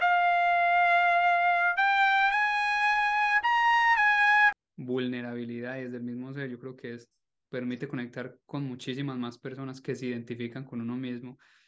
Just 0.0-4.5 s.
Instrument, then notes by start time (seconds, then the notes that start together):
trumpet
0.00 F5
1.77 G5
2.31 G#5
3.43 A#5
3.96 G#5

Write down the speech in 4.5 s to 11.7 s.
vulnerabilidad y desde el mismo ser, yo creo que es permite conectar con muchísimas más personas que se identifican con uno mismo.